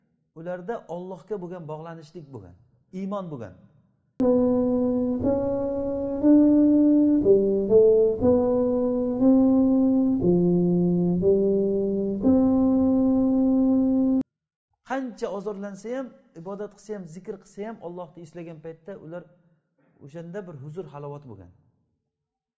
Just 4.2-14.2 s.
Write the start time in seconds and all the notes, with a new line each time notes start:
4.20 B3
5.22 C#4
6.21 D4
7.24 G3
7.68 A3
8.21 B3
9.19 C4
10.22 F3
11.20 G3
12.23 C4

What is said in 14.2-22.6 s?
Qancha ozorlansa ham ibodat qilsa ham zikr qilsa ham ollohni eslagan paytda ular o'shanda bir huzur halovat bo'lgan.